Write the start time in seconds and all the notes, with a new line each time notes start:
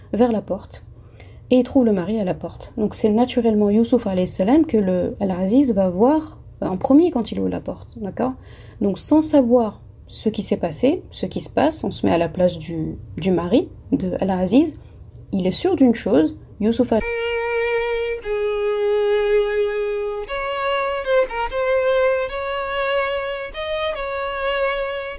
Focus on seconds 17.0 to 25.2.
17.00 A#4
18.23 G#4
20.27 C#5
21.05 C5
21.29 A#4
21.50 C5
22.29 C#5
23.54 D#5
23.95 C#5